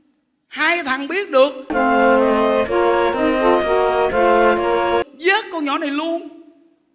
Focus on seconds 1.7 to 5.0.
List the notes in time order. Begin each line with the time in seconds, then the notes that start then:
1.70 A3 C4 C5 F5
2.19 D#5
2.66 A#3 F4 A#4 C#5
3.13 C4 D#4 D#5
3.38 F4 A4
3.61 A#3 F#4 A#4
4.10 A3 F4 C5 F5
4.57 A#3 A#4 C#5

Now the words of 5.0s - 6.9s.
vớt con nhỏ này luôn.